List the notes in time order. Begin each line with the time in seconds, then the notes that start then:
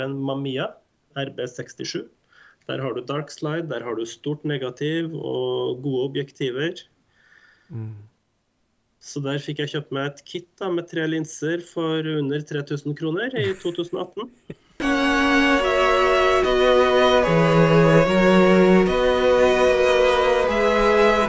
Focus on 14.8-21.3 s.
14.80 A#3 C#4 C#5 F#5
15.59 F#4 E5
16.43 B3 B4 D#5
17.23 E3 G#4 C#5
18.04 F#3 F#4 A#4
18.86 B3 B4 D#5
19.67 A#3
20.46 G#3 G#4 E5